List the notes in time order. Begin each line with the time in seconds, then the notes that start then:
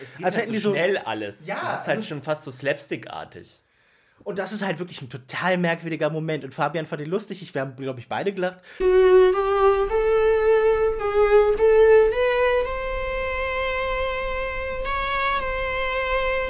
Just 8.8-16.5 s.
8.80 F#4
9.33 G4
9.89 A4
10.99 G#4
11.57 A4
12.12 B4
12.65 C5
14.85 C#5
15.39 C5